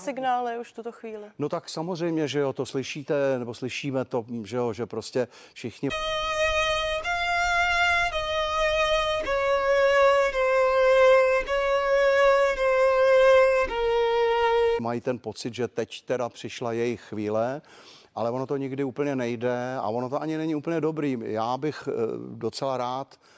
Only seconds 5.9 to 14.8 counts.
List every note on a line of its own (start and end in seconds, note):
5.90 7.01 D#5
7.04 8.11 F5
8.11 9.22 D#5
9.25 10.32 C#5
10.32 11.43 C5
11.47 12.56 C#5
12.56 13.67 C5
13.68 14.79 A#4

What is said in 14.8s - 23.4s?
mají ten pocit, že teď teda přišla jejich chvíle ale ono to nikdy úplně nejde a ono to ani není úplně dobrý. Já bych eh, docela rád